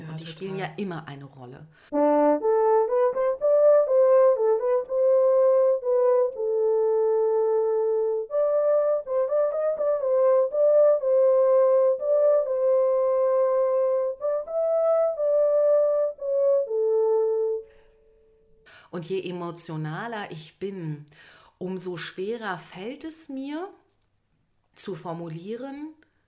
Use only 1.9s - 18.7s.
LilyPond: \new Staff \with { instrumentName = "horn" } { \time 4/4 \tempo 4 = 122 d'4 a'4 b'8 c''8 d''4 | c''4 a'8 b'8 c''2 | b'4 a'2.~ | a'4 d''4. c''8 d''8 dis''8 |
d''8 c''4 d''4 c''4.~ | c''8 d''4 c''2~ c''8~ | c''4 d''8 e''4. d''4~ | d''4 cis''4 a'2 | }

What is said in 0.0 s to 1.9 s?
Ja, und die total. spielen ja immer eine Rolle.